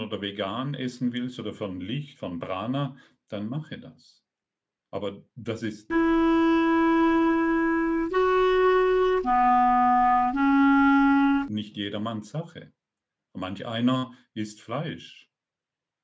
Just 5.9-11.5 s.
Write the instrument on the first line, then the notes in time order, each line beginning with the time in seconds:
clarinet
5.90 E4
8.10 F#4
9.23 B3
10.33 C#4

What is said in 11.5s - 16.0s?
nicht jedermanns Sache. Manch einer isst Fleisch,